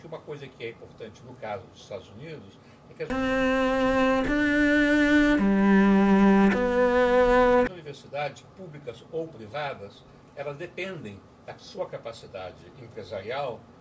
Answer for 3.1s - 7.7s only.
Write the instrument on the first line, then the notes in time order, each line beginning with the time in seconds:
cello
3.10 C4
4.27 D4
5.38 G3
6.53 B3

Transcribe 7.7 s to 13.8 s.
universidades públicas ou privadas, elas dependem da sua capacidade empresarial